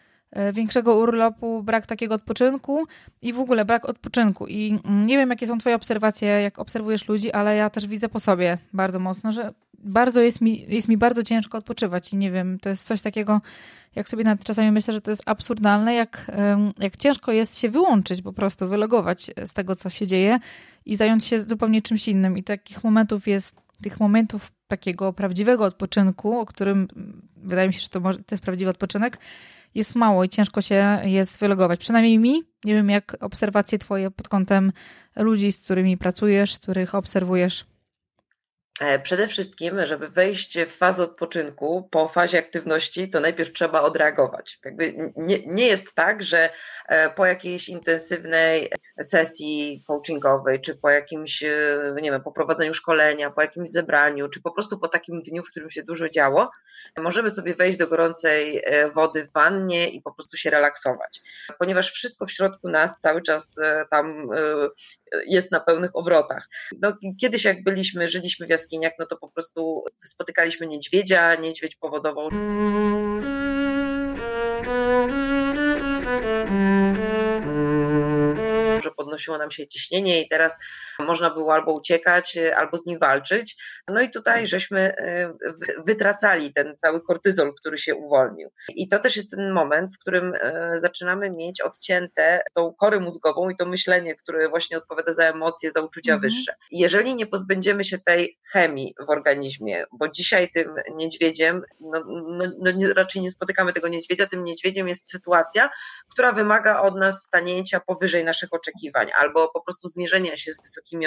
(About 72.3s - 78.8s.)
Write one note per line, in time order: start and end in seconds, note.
72.31 73.22 G#3
73.22 74.15 C#4
74.18 74.64 A#3
74.65 75.09 B3
75.09 75.55 C#4
75.55 75.79 D4
75.79 76.02 C#4
76.04 76.22 B3
76.22 76.45 A3
76.48 76.95 G3
76.96 77.42 A3
77.43 78.35 D3
78.35 78.80 A3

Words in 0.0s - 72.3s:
e, większego urlopu, brak takiego odpoczynku i w ogóle brak odpoczynku. I mm, nie wiem, jakie są Twoje obserwacje, jak obserwujesz ludzi, ale ja też widzę po sobie bardzo mocno, że bardzo jest mi, jest mi bardzo ciężko odpoczywać i nie wiem, to jest coś takiego, jak sobie czasami myślę, że to jest absurdalne, jak, jak ciężko jest się wyłączyć, po prostu wylogować z tego, co się dzieje i zająć się zupełnie czymś innym. I takich momentów jest, tych momentów takiego prawdziwego odpoczynku, o którym wydaje mi się, że to, może, to jest prawdziwy odpoczynek, jest mało i ciężko się jest wylogować. Przynajmniej mi, nie wiem jak obserwacje twoje pod kątem ludzi, z którymi pracujesz, których obserwujesz. E, przede wszystkim, żeby wejść w fazę odpoczynku po fazie aktywności, to najpierw trzeba odreagować. Jakby nie, nie jest tak, że e, po jakiejś intensywnej sesji coachingowej, czy po jakimś, e, nie wiem, poprowadzeniu szkolenia, po jakimś zebraniu, czy po prostu po takim dniu, w którym się dużo działo, możemy sobie wejść do gorącej wody w wannie i po prostu się relaksować. Ponieważ wszystko w środku nas cały czas tam jest na pełnych obrotach. No, kiedyś jak byliśmy, żyliśmy w jaskiniach, no to po prostu spotykaliśmy niedźwiedzia, niedźwiedź powodował,